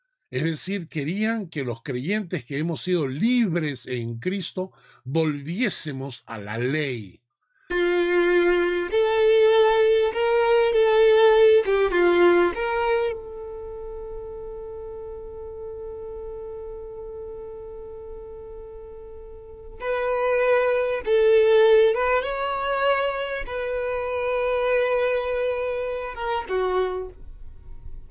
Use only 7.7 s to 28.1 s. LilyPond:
\new Staff \with { instrumentName = "violin" } { \time 4/4 \tempo 4 = 99 f'2 a'2 | ais'4 a'4. g'8 f'4 | ais'4 a'2.~ | a'1~ |
a'1 | b'2 a'4. b'8 | cis''2 b'2~ | b'2~ b'8 ais'8 fis'4 | }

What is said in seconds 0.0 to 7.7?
Es decir, querían que los creyentes que hemos sido libres en Cristo volviésemos a la ley,